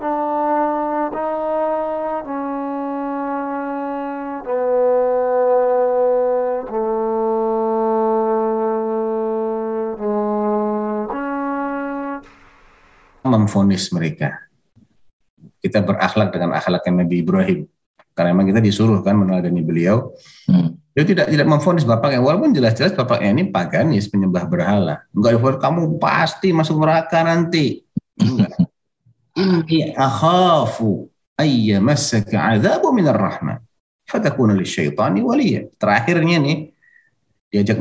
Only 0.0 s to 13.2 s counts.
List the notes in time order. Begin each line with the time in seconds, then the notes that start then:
0.00 D4
1.13 D#4
2.24 C#4
4.44 B3
6.69 A3
9.97 G#3
11.12 C#4